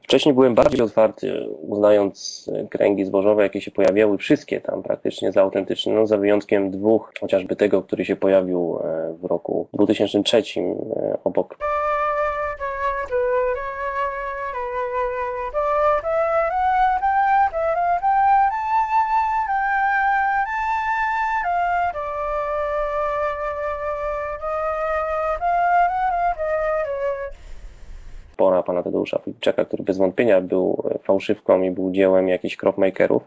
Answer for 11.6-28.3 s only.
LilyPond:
\new Staff \with { instrumentName = "flute" } { \time 4/4 \tempo 4 = 122 d''2 cis''4 b'4 | cis''2 b'2 | d''4 e''4 fis''4 g''4 | e''8 f''8 g''4 a''2 |
g''2 a''2 | f''4 d''2.~ | d''2 dis''2 | f''4 fis''8 f''8 dis''4 cis''4 | }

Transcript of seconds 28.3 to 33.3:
pora pana Tadeusza Filipczaka, który bez wątpienia był e, fałszywką i był dziełem jakichś cropmakerów,